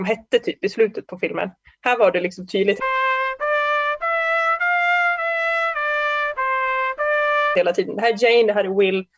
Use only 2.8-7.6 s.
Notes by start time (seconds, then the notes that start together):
2.80 C5
3.40 D5
4.00 E5
4.59 F5
5.17 E5
5.74 D5
6.36 C5
6.97 D5